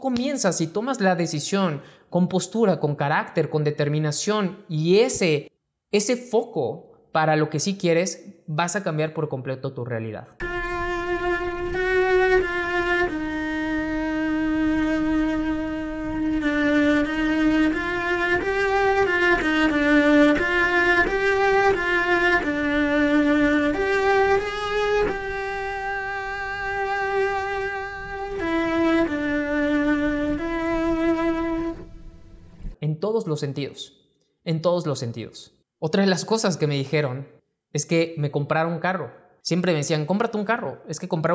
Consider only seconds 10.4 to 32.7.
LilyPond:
\new Staff \with { instrumentName = "cello" } { \time 4/4 \tempo 4 = 90 f'2 fis'4 f'4 | dis'1~ | dis'4 d'4 dis'4 f'4 | g'4 f'8 dis'8 d'4 f'4 |
g'4 f'4 d'2 | g'4 gis'4 g'2~ | g'2. e'4 | d'2 e'2 | }